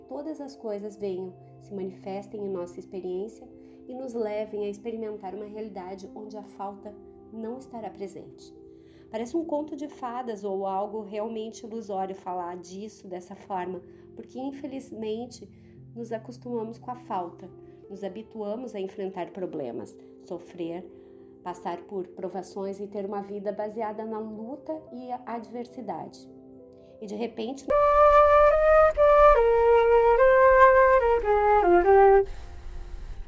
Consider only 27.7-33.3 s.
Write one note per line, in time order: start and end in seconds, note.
27.70 28.50 D5
28.50 28.92 D#5
28.96 29.35 D5
29.35 30.17 A#4
30.17 30.99 C5
30.99 31.20 A#4
31.23 31.62 G#4
31.62 31.83 F4
31.83 32.25 G4